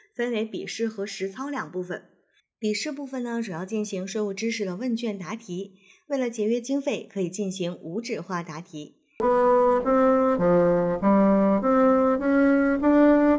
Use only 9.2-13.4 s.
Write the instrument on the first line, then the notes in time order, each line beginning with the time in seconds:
bassoon
9.20 B3
9.84 C4
10.38 F3
11.01 G3
11.61 C4
12.18 C#4
12.81 D4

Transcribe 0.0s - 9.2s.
分为笔试和实操两部分。笔试部分呢，主要进行税务知识的问卷答题，为了节约经费，可以进行无纸化答题。